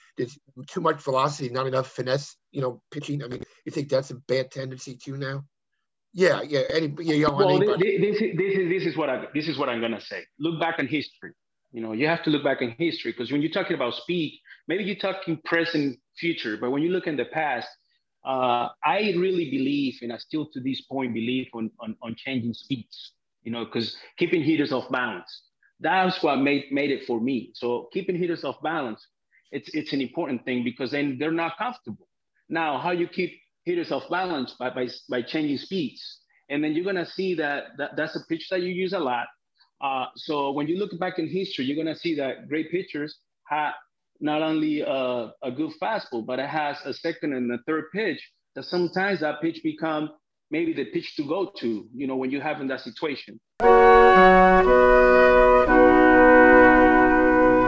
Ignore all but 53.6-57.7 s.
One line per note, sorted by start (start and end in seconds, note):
53.60 54.11 A#3
53.60 55.66 F#4
53.60 54.64 C#5
53.60 54.62 F#5
54.14 54.63 F#3
54.63 55.64 B3
54.63 55.66 B4
54.63 55.67 D#5
55.64 57.67 B2
55.64 57.67 D#4
55.64 57.67 F#4
55.64 57.67 B4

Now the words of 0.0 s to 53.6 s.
there's too much velocity, not enough finesse? You know, pitching. I mean, you think that's a bad tendency too now? Yeah, yeah. Any, yeah, well, anybody. This, this, this, is, this is what I this is what I'm gonna say. Look back in history. You know, you have to look back in history because when you're talking about speed, maybe you're talking present, future, but when you look in the past, uh, I really believe, and I still to this point believe on on, on changing speeds. You know, because keeping hitters off balance. That's what made made it for me. So keeping hitters off balance, it's it's an important thing because then they're not comfortable. Now, how you keep hitters off balance by, by, by changing speeds. And then you're gonna see that, that that's a pitch that you use a lot. Uh, so when you look back in history, you're gonna see that great pitchers have not only a, a good fastball, but it has a second and a third pitch that sometimes that pitch become maybe the pitch to go to, you know, when you have in that situation.